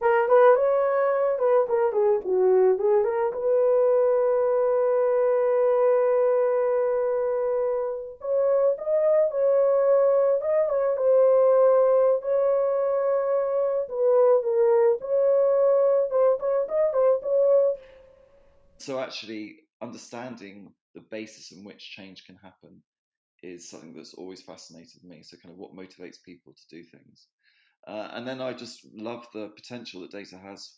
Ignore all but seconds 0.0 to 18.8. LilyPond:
\new Staff \with { instrumentName = "horn" } { \time 4/4 \tempo 4 = 108 ais'8 b'8 cis''4. b'8 ais'8 gis'8 | fis'4 gis'8 ais'8 b'2~ | b'1~ | b'2~ b'8. cis''4 dis''16~ |
dis''8. cis''2 dis''8 cis''8 c''16~ | c''2 cis''2~ | cis''4 b'4 ais'4 cis''4~ | cis''4 c''8 cis''8 dis''8 c''8 cis''4 | }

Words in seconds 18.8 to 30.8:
so, actually, understanding the basis in which change can happen is something that's always fascinated me. So, kind of what motivates people to do things. Uh, and then I just love the potential that data has